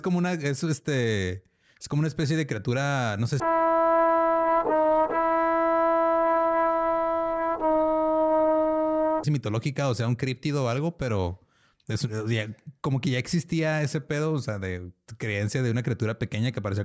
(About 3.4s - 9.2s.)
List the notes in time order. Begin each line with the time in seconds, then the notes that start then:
3.40 E4
4.67 D#4
5.10 E4
7.59 D#4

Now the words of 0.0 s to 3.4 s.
como una, es este, es como una especie de criatura, no sé